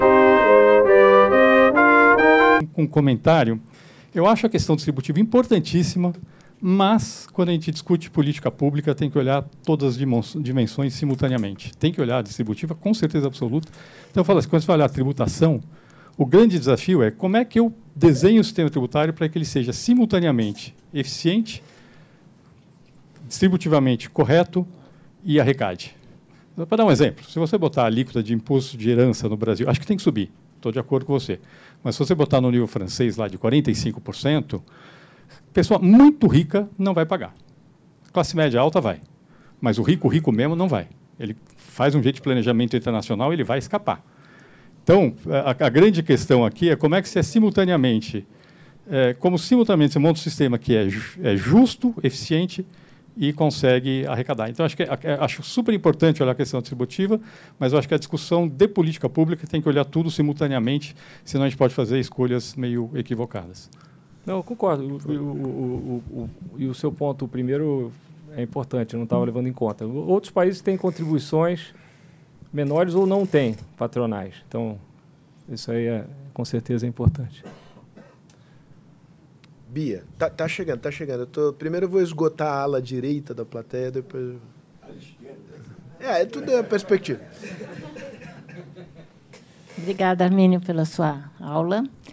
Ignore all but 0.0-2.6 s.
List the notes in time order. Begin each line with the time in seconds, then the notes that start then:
0.00 C4 D#4 G4 C5
0.42 G#3 C5
0.84 G3 G4 B4 D5
1.28 C4 C5 D#5
1.70 D4 F4 A#4 F5
2.15 D#4 G5
2.38 F4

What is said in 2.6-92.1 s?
um, comentário. Eu acho a questão distributiva importantíssima, mas quando a gente discute política pública, tem que olhar todas as dimensões simultaneamente. Tem que olhar a distributiva com certeza absoluta. Então, eu falo assim, quando você vai olhar a tributação, o grande desafio é como é que eu desenho o sistema tributário para que ele seja simultaneamente eficiente, distributivamente correto e arrecade. Para dar um exemplo, se você botar a alíquota de imposto de herança no Brasil, acho que tem que subir, estou de acordo com você. Mas se você botar no nível francês lá de 45%, pessoa muito rica não vai pagar. Classe média alta vai. Mas o rico, rico mesmo, não vai. Ele faz um jeito de planejamento internacional ele vai escapar. Então, a, a, grande questão aqui é como é que você é simultaneamente, é, como simultaneamente você monta um sistema que é, é justo, eficiente e consegue arrecadar. Então, acho, que, acho super importante olhar a questão distributiva, mas acho que a discussão de política pública tem que olhar tudo simultaneamente, senão a gente pode fazer escolhas meio equivocadas. Não, eu concordo. O, o, o, e o seu ponto primeiro é importante, eu não estava levando em conta. Outros países têm contribuições menores ou não têm patronais. Então, isso aí é, com certeza é importante. Bia, tá, tá chegando, tá chegando. Eu tô, primeiro eu vou esgotar a ala direita da plateia, depois. É, é tudo a perspectiva. Obrigada, Armínio, pela sua aula.